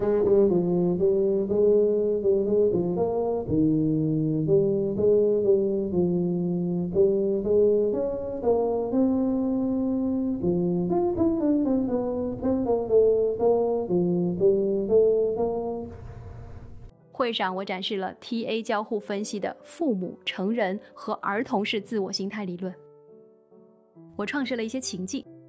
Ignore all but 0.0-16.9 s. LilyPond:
\new Staff \with { instrumentName = "tuba" } { \time 4/4 \tempo 4 = 121 gis8 g8 f4 g4 gis4~ | gis8 g8 gis8 f8 ais4 dis4~ | dis4 g4 gis4 g4 | f2 g4 gis4 |
cis'4 ais4 c'2~ | c'4 f4 f'8 e'8 d'8 c'8 | b4 c'8 ais8 a4 ais4 | f4 g4 a4 ais4 | }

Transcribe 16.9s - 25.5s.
会上我展示了 TA 交互分析的父母、成人和儿童式自我心态理论。我创设了一些情境，